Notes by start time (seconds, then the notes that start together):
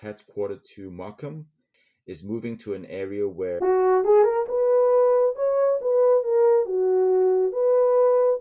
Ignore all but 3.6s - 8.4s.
3.60 F#4
4.04 G#4
4.24 A#4
4.48 B4
5.35 C#5
5.81 B4
6.23 A#4
6.65 F#4
7.52 B4